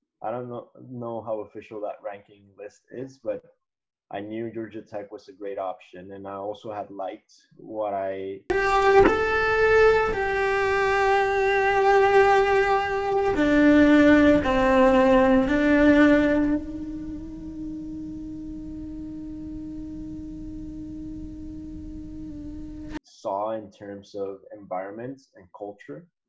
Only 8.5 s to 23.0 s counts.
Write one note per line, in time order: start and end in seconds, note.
8.50 9.04 G4
9.06 10.13 A4
10.13 13.35 G4
13.35 14.42 D4
14.44 15.47 C4
15.47 16.55 D4
16.55 22.97 D#4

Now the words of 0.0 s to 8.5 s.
I don't know know how official that ranking list is, but I knew Georgia Tech was a great option, and I also had liked what I